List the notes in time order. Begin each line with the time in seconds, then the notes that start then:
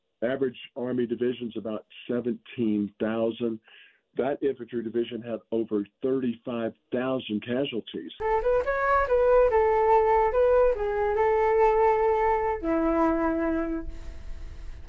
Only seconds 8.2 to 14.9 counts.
8.20 A4
8.42 B4
8.65 C#5
9.08 B4
9.50 A4
10.32 B4
10.75 G#4
11.15 A4
12.61 E4